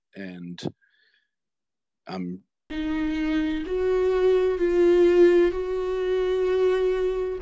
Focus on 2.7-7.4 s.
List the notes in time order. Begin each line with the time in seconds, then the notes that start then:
2.70 D#4
3.65 F#4
4.58 F4
5.51 F#4